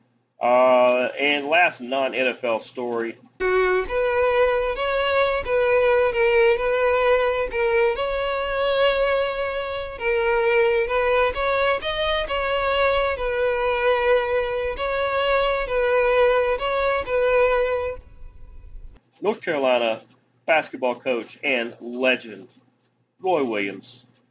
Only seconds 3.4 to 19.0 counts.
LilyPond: \new Staff \with { instrumentName = "violin" } { \time 4/4 \tempo 4 = 132 fis'4 b'2 cis''4~ | cis''8 b'4. ais'4 b'4~ | b'4 ais'4 cis''2~ | cis''2~ cis''8 ais'4.~ |
ais'8 b'4 cis''4 dis''4 cis''8~ | cis''4. b'2~ b'8~ | b'4 cis''2 b'4~ | b'4 cis''4 b'2 | }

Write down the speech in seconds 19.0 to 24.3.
North Carolina basketball coach and legend Roy Williams